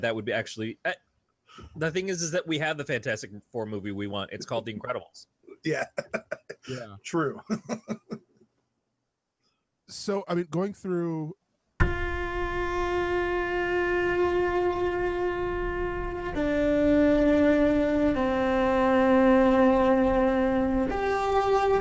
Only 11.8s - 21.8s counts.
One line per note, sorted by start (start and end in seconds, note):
11.80 16.32 F4
16.35 18.15 D4
18.15 20.87 C4
20.90 21.80 G4